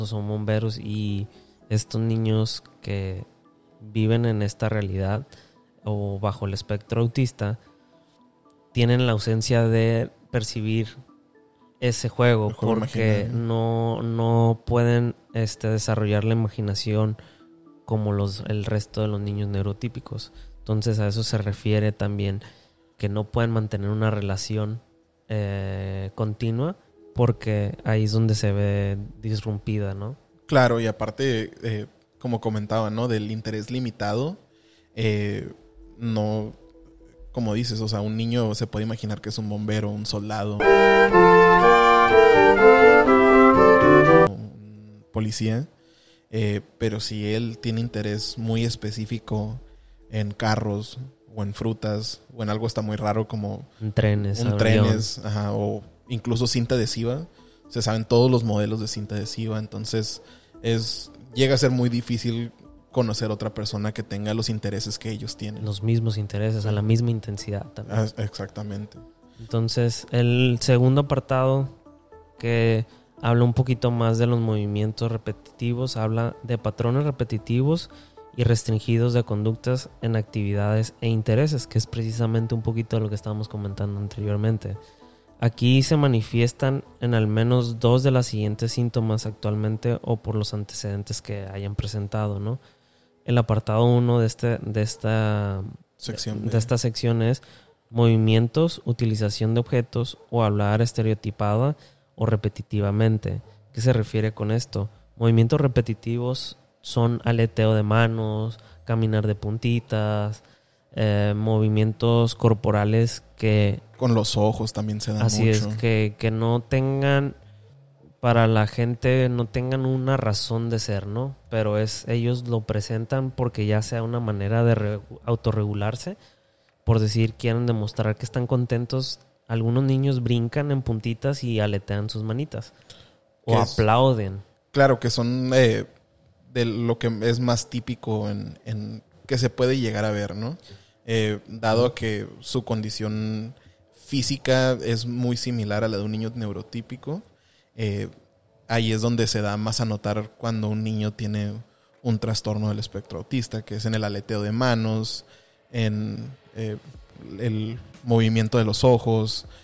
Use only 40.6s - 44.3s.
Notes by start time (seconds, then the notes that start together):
40.60 G3 E4 A#4 G5
41.09 F3 F4 A4 A5
41.60 A#3 D5 G5
42.10 A3 E4 A#4
42.32 G3 D4
42.55 A3 C4 A4 F5
42.80 B3 D4
43.04 C4 E4 G4 E5
43.32 C4
43.55 F#3 A4 D5
43.81 D3 F#4
44.04 E3 B3 G4